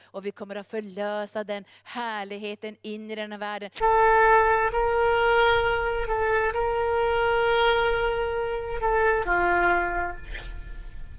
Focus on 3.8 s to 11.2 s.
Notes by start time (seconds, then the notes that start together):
3.80 A4
4.72 A#4
6.07 A4
6.54 A#4
8.80 A4
9.25 F4